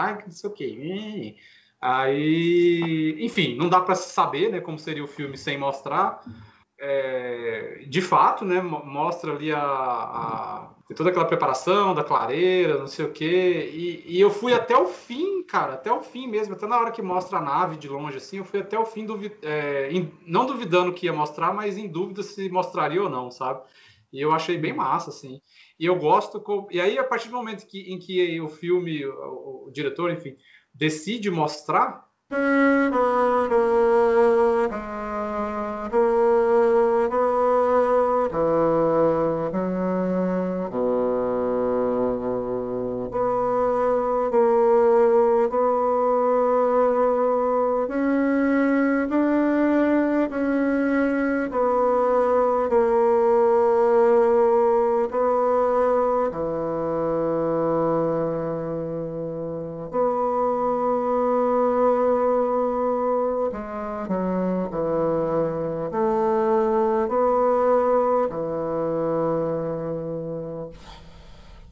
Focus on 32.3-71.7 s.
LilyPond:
\new Staff \with { instrumentName = "bassoon" } { \time 4/4 \tempo 4 = 50 cis'8 b8 ais4 gis4 ais4 | b4 e4 fis4 b,4~ | b,4 b4 ais4 b4~ | b4 cis'4 d'4 cis'4 |
b4 ais2 b4 | e2. b4~ | b2 gis8 fis8 e4 | a4 b4 e2 | }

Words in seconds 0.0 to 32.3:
Ah, não sei o quê. Aí, enfim, não dá para saber, né, como seria o filme sem mostrar. É, de fato, né, mostra ali a, a toda aquela preparação da clareira, não sei o quê. E, e, eu fui até o fim, cara, até o fim mesmo, até na hora que mostra a nave de longe, assim, eu fui até o fim, duvid é, em, não duvidando que ia mostrar, mas em dúvida se mostraria ou não, sabe? E eu achei bem massa, assim. E eu gosto. E aí, a partir do momento que, em que o filme, o, o diretor, enfim, decide mostrar,